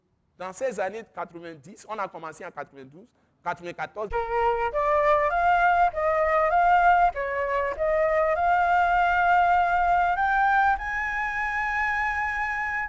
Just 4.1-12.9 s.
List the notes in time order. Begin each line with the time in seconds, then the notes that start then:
4.11 A#4
4.72 D5
5.30 F5
5.93 D#5
6.50 F5
7.14 C#5
7.76 D#5
8.35 F5
10.16 G5
10.78 G#5